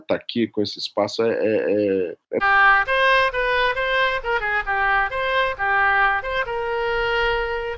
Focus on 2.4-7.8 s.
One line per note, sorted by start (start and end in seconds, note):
2.40 2.85 G4
2.86 3.31 C5
3.32 3.75 B4
3.75 4.20 C5
4.23 4.40 A#4
4.40 4.63 G#4
4.66 5.10 G4
5.10 5.55 C5
5.58 6.22 G4
6.22 6.45 C5
6.46 7.77 A#4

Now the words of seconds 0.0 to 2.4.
estar aqui com esse espaço é, é, é, é